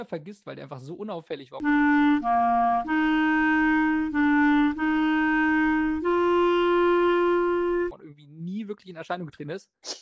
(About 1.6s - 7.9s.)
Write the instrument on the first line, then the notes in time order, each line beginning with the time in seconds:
clarinet
1.60 D4
2.21 A#3
2.84 D#4
4.11 D4
4.75 D#4
6.01 F4